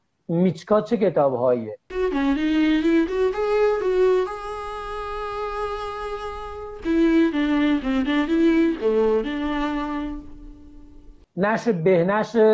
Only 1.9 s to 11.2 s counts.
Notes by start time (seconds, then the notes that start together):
1.90 F#4
2.11 C#4
2.36 D#4
2.82 E4
3.08 F#4
3.33 G#4
3.81 F#4
4.26 G#4
6.85 E4
7.32 D4
7.82 C4
8.05 D4
8.27 E4
8.81 A3
9.24 D4